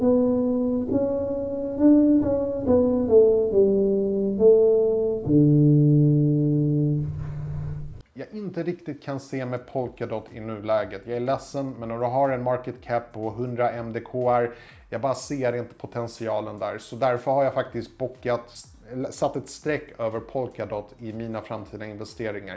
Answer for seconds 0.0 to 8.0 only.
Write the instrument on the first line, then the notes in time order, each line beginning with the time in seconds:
tuba
0.00 B3
0.91 C#4
1.77 D4
2.21 C#4
2.66 B3
3.08 A3
3.52 G3
4.38 A3
5.25 D3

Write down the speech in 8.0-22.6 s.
jag inte riktigt kan se med Polkadot i nuläget. Jag är ledsen, men om du har en market cap på 100 MDKR, jag bara ser inte potentialen där. Så därför har jag faktiskt bockat satt ett streck över Polkadot i mina framtida investeringar.